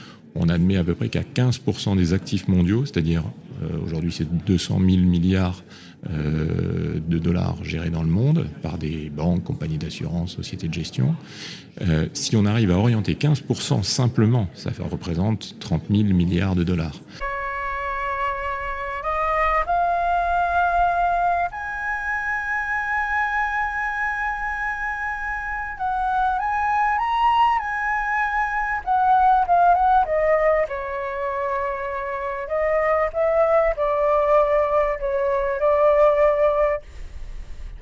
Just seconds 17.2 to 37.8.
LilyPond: \new Staff \with { instrumentName = "flute" } { \time 4/4 \tempo 4 = 98 cis''2. dis''4 | f''2. gis''4~ | gis''1~ | gis''2 fis''4 gis''4 |
ais''4 gis''2 fis''4 | f''8 fis''8 dis''4 cis''2~ | cis''4 dis''4 e''4 d''4~ | d''4 cis''4 d''2 | }